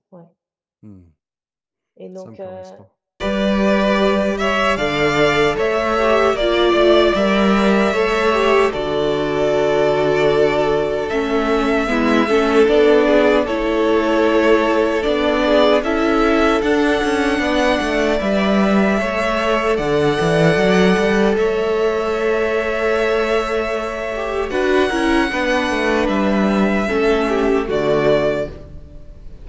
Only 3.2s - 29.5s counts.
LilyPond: <<
  \new Staff \with { instrumentName = "violin" } { \time 4/4 \tempo 4 = 76 d''4. e''8 f''4 e''4 | d''4 e''2 d''4~ | d''2 e''2 | d''4 cis''2 d''4 |
e''4 fis''2 e''4~ | e''4 fis''2 e''4~ | e''2. fis''4~ | fis''4 e''2 d''4 | }
  \new Staff \with { instrumentName = "violin" } { \time 4/4 b'4. cis''8 d''4 cis''4 | d''2 cis''4 a'4~ | a'2. e'8 a'8~ | a'8 gis'8 a'2~ a'8 gis'8 |
a'2 d''2 | cis''4 d''2 cis''4~ | cis''2. b'8 ais'8 | b'2 a'8 g'8 fis'4 | }
  \new Staff \with { instrumentName = "viola" } { \time 4/4 g'2 a'4. g'8 | f'4 ais'4 a'8 g'8 fis'4~ | fis'2 cis'4 b8 cis'8 | d'4 e'2 d'4 |
e'4 d'2 b'4 | a'1~ | a'2~ a'8 g'8 fis'8 e'8 | d'2 cis'4 a4 | }
  \new Staff \with { instrumentName = "cello" } { \time 4/4 g2 d4 a4 | ais8 a8 g4 a4 d4~ | d2 a4 gis8 a8 | b4 a2 b4 |
cis'4 d'8 cis'8 b8 a8 g4 | a4 d8 e8 fis8 g8 a4~ | a2. d'8 cis'8 | b8 a8 g4 a4 d4 | }
>>